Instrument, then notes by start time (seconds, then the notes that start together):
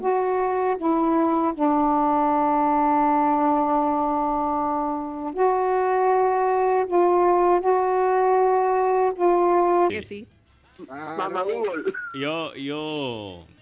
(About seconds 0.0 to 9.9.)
saxophone
0.00 F#4
0.77 E4
1.54 D4
5.33 F#4
6.86 F4
7.60 F#4
9.15 F4